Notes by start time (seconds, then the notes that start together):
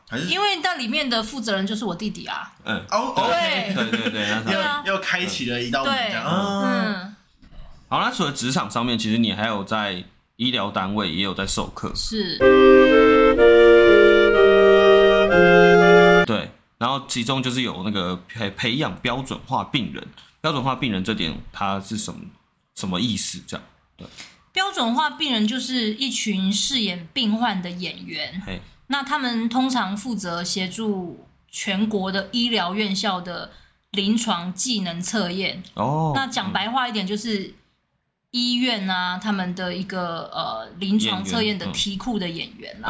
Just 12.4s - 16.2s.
12.40 C4 D#4 G4 C5
12.89 A4
13.35 A#3 F4 A#4 D5
13.86 G#3
14.32 G3 G4 D#5
15.28 F3 G#4 C5 F5
15.80 D5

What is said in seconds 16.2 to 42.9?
对，然后其中就是有那个培培养标准化病人，标准化病人这点它是什么什么意思？这样对，标准化病人就是一群饰演病患的演员。嘿。那他们通常负责协助全国的医疗院校的临床技能测验。哦，那讲白话一点就是医院啊，他们的一个呃临床测验的题库的演员啦。